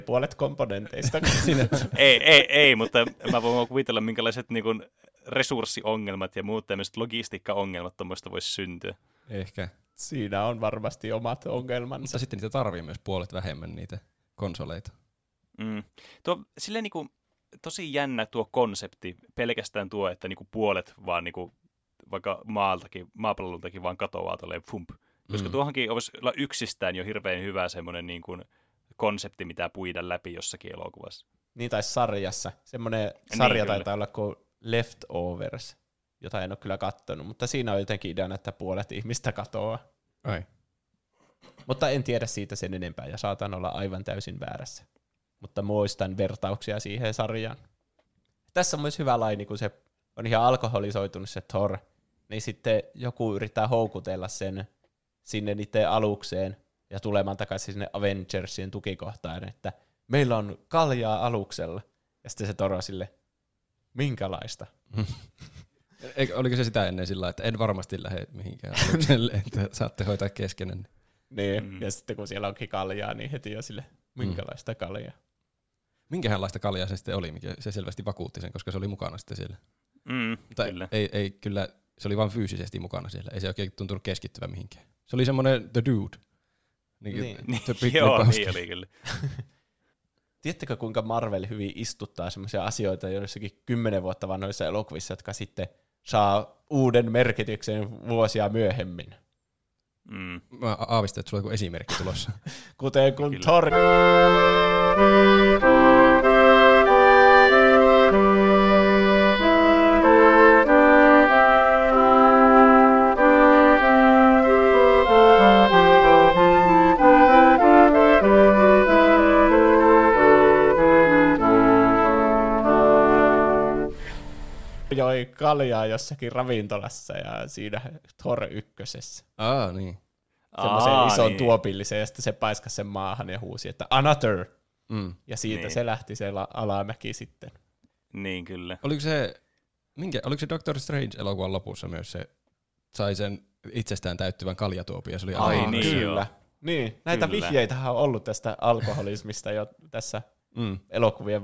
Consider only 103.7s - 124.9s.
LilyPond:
<<
  \new Staff \with { instrumentName = "flute" } { \time 4/4 \tempo 4 = 95 f''4 d''2 c''4 | e''4 g''4 e''4 d''4~ | d''4 e''4 c''4 d''4 | e''4 g'2 d''4 |
e''2 f''4 g''4 | a''4 g''4 f''8 e''8 d''4 | e''8 d''8 c''4 b'2 | a'2 fis'2 | }
  \new Staff \with { instrumentName = "oboe" } { \time 4/4 c''2 b'4 g'4 | c''4 d''4. c''8 b'4~ | b'2 a'4 g'4~ | g'4 e'2 g'4~ |
g'4 c''2.~ | c''4 b'4 a'8 c''8 b'4~ | b'4. a'4. gis'4 | e'2 d'2 | }
  \new Staff \with { instrumentName = "clarinet" } { \time 4/4 a'2 g'4 e'4 | g'1~ | g'4 e'2 d'4 | c'2. d'4 |
c'4 g'4 a'4 g'4 | f'8 e'8 d'8 e'8 f'8 a'8 g'8 fis'8 | e'2 fis'4 e'8 d'8 | cis'4 a2. | }
  \new Staff \with { instrumentName = "bassoon" } { \time 4/4 f2 g4 c4 | c'4 b4 c'4 g4~ | g4 gis4 a4 b4 | c'2. b4 |
c'4. b8 a8 g8 f8 e8 | f4 b8 c'8 d'4 g4 | gis4 a4 d4 e4 | a,4 cis4 d2 | }
>>